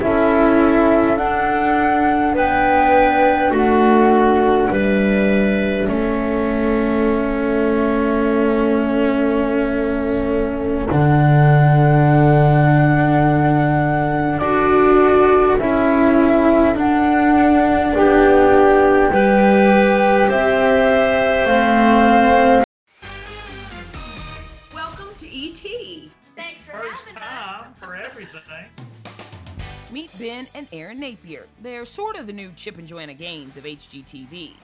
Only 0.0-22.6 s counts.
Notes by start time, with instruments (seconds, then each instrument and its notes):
0.00 double bass C#4, cello E4, clarinet A4, flute E5
1.17 cello D4, double bass D4, flute F#5
2.34 double bass B3, clarinet B4, flute G5
3.50 double bass A3, clarinet F#4, flute F#5
4.70 double bass G3, clarinet B4, flute E5
5.87 double bass A3, cello C#4, clarinet A4
10.89 double bass D3, cello D4, flute F#5
14.38 double bass D4, cello F#4, flute D5
15.58 double bass C#4, cello E4, flute E5
16.74 cello D4, double bass D4, flute F#5
17.95 double bass B3, clarinet G4, flute G5
19.10 double bass G3, cello G4, clarinet B4
20.28 double bass C4, clarinet C5, flute E5
21.45 double bass A3, cello C4, flute F5